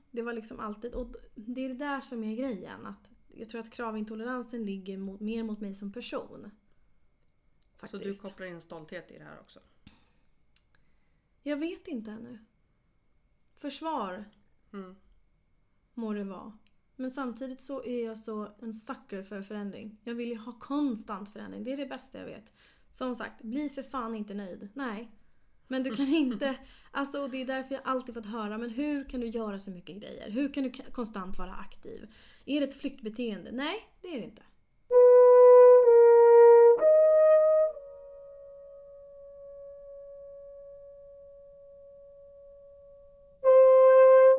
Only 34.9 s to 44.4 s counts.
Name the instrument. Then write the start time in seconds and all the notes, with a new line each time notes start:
horn
34.90 B4
35.83 A#4
36.78 D#5
37.72 C#5
43.43 C5